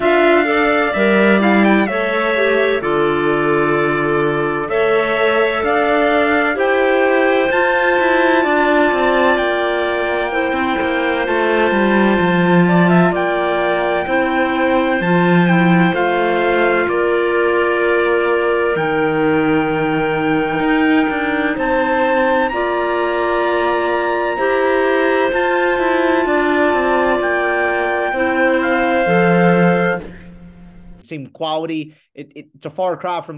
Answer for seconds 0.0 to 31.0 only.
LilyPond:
<<
  \new Staff \with { instrumentName = "trumpet" } { \time 4/4 \tempo 4 = 64 f''4 e''8 f''16 g''16 e''4 d''4~ | d''4 e''4 f''4 g''4 | a''2 g''2 | a''2 g''2 |
a''8 g''8 f''4 d''2 | g''2. a''4 | ais''2. a''4~ | a''4 g''4. f''4. | }
  \new Staff \with { instrumentName = "clarinet" } { \time 4/4 e''8 d''4. cis''4 a'4~ | a'4 cis''4 d''4 c''4~ | c''4 d''2 c''4~ | c''4. d''16 e''16 d''4 c''4~ |
c''2 ais'2~ | ais'2. c''4 | d''2 c''2 | d''2 c''2 | }
  \new Staff \with { instrumentName = "clarinet" } { \time 4/4 f'8 a'8 ais'8 e'8 a'8 g'8 f'4~ | f'4 a'2 g'4 | f'2. e'4 | f'2. e'4 |
f'8 e'8 f'2. | dis'1 | f'2 g'4 f'4~ | f'2 e'4 a'4 | }
  \new Staff \with { instrumentName = "cello" } { \time 4/4 d'4 g4 a4 d4~ | d4 a4 d'4 e'4 | f'8 e'8 d'8 c'8 ais4~ ais16 c'16 ais8 | a8 g8 f4 ais4 c'4 |
f4 a4 ais2 | dis2 dis'8 d'8 c'4 | ais2 e'4 f'8 e'8 | d'8 c'8 ais4 c'4 f4 | }
>>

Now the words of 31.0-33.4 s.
seem quality. It, it, it's a far cry from